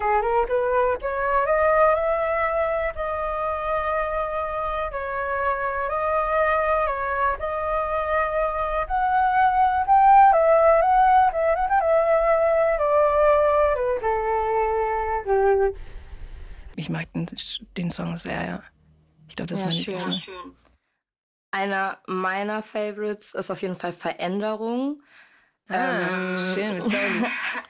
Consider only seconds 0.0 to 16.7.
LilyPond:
\new Staff \with { instrumentName = "flute" } { \time 4/4 \tempo 4 = 122 gis'8 ais'8 b'4 cis''4 dis''4 | e''2 dis''2~ | dis''2 cis''2 | dis''2 cis''4 dis''4~ |
dis''2 fis''2 | g''4 e''4 fis''4 e''8 fis''16 g''16 | e''2 d''2 | b'8 a'2~ a'8 g'4 | }